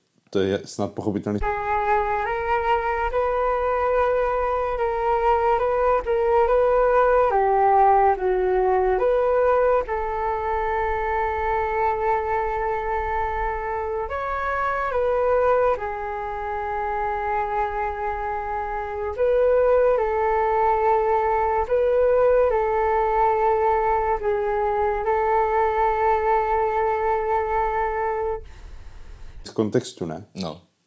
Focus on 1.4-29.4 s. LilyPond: \new Staff \with { instrumentName = "flute" } { \time 4/4 \tempo 4 = 71 gis'4 ais'4 b'2 | ais'4 b'8 ais'8 b'4 g'4 | fis'4 b'4 a'2~ | a'2. cis''4 |
b'4 gis'2.~ | gis'4 b'4 a'2 | b'4 a'2 gis'4 | a'1 | }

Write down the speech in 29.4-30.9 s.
z kontextu, ne? No,